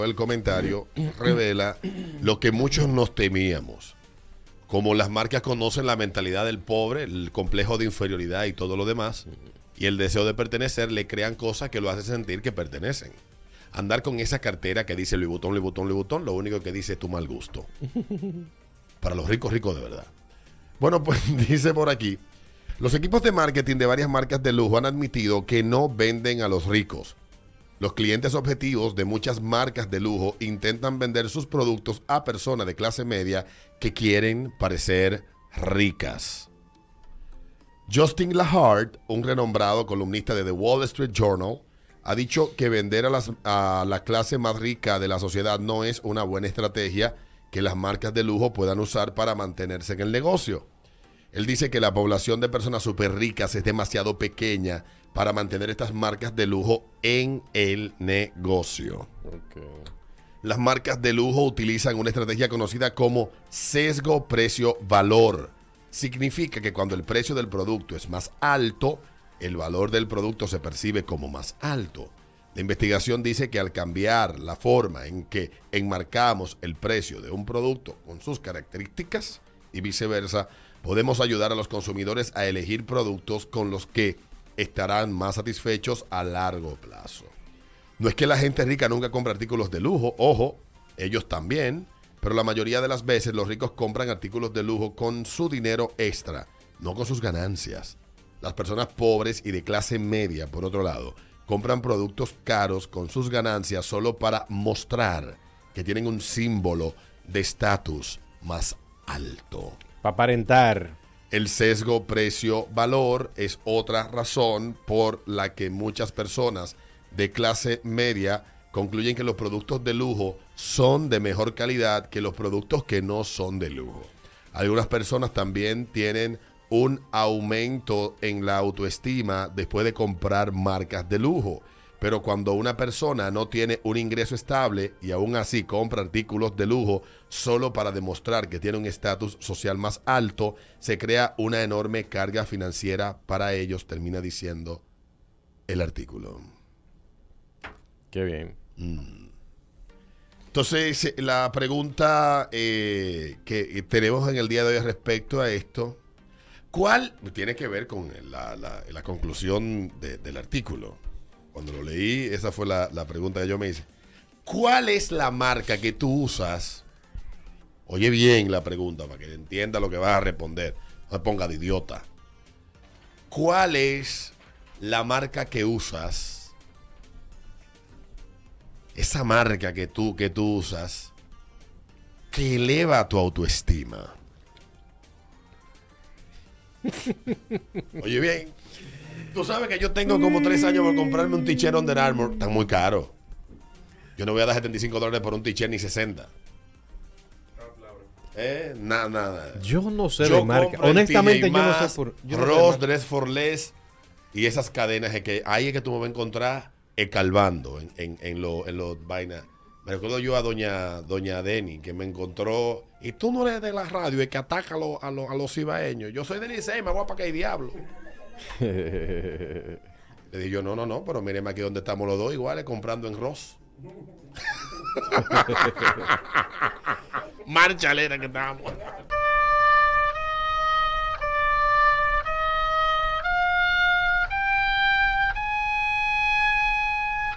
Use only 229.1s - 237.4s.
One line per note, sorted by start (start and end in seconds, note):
229.10 230.13 D5
230.13 231.16 D#5
231.20 232.23 D5
232.24 233.23 D#5
233.23 234.26 F5
234.30 235.33 G5
235.35 237.36 G#5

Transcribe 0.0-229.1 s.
el comentario, revela lo que muchos nos temíamos. Como las marcas conocen la mentalidad del pobre, el complejo de inferioridad y todo lo demás, y el deseo de pertenecer, le crean cosas que lo hacen sentir que pertenecen. Andar con esa cartera que dice Louis Vuitton, Louis Vuitton, Louis Vuitton, lo único que dice es tu mal gusto. Para los ricos, ricos de verdad. Bueno, pues dice por aquí, los equipos de marketing de varias marcas de lujo han admitido que no venden a los ricos. Los clientes objetivos de muchas marcas de lujo intentan vender sus productos a personas de clase media que quieren parecer ricas. Justin Lahart, un renombrado columnista de The Wall Street Journal, ha dicho que vender a, la clase más rica de la sociedad no es una buena estrategia que las marcas de lujo puedan usar para mantenerse en el negocio. Él dice que la población de personas súper ricas es demasiado pequeña para mantener estas marcas de lujo en el negocio. Las marcas de lujo utilizan una estrategia conocida como sesgo precio-valor. Significa que cuando el precio del producto es más alto, el valor del producto se percibe como más alto. La investigación dice que al cambiar la forma en que enmarcamos el precio de un producto con sus características y viceversa, podemos ayudar a los consumidores a elegir productos con los que estarán más satisfechos a largo plazo. No es que la gente rica nunca compra artículos de lujo, ojo, ellos también, pero la mayoría de las veces los ricos compran artículos de lujo con su dinero extra, no con sus ganancias. Las personas pobres y de clase media, por otro lado, compran productos caros con sus ganancias solo para mostrar que tienen un símbolo de estatus más alto. Para aparentar. El sesgo precio-valor es otra razón por la que muchas personas de clase media concluyen que los productos de lujo son de mejor calidad que los productos que no son de lujo. Algunas personas también tienen un aumento en la autoestima después de comprar marcas de lujo. Pero cuando una persona no tiene un ingreso estable y aún así compra artículos de lujo solo para demostrar que tiene un estatus social más alto, se crea una enorme carga financiera para ellos, termina diciendo el artículo. Qué bien. Entonces, la pregunta eh, que tenemos en el día de hoy respecto a esto, ¿cuál tiene que ver con la, la- la conclusión de- del artículo? Cuando lo leí, esa fue la, la pregunta que yo me hice. ¿Cuál es la marca que tú usas? Oye bien la pregunta para que entienda lo que vas a responder. No me ponga de idiota. ¿Cuál es la marca que usas? Esa marca que tú, que tú usas que eleva tu autoestima. Oye bien, tú sabes que yo tengo como tres años por comprarme un t-shirt Under Armour. Están muy caro. Yo no voy a dar 75 dólares por un t-shirt ni 60. Eh, nada, nada. Yo no sé Yo de marca. Honestamente, yo no sé por. yo no sé de Ross. Dress for Less y esas cadenas es que ahí es que tú me vas a encontrar escalvando en, en, en los en los vainas. Me recuerdo yo a doña doña Denny que me encontró y tú no eres de la radio, es que ataca a, los- a, los- a los cibaeños. Yo soy del Licey, me voy para que hay diablo. Le dije yo, no, no, no, pero míreme aquí donde estamos los dos iguales comprando en Ross. Marchalera que estamos.